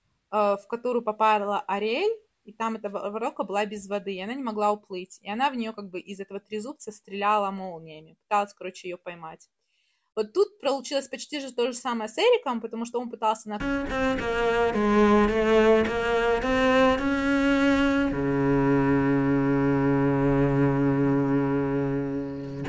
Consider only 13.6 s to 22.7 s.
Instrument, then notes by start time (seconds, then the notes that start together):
cello
13.60 C#4
13.90 C4
14.19 A#3
14.74 G#3
15.28 A3
15.86 A#3
16.42 C4
16.98 C#4
18.11 C#3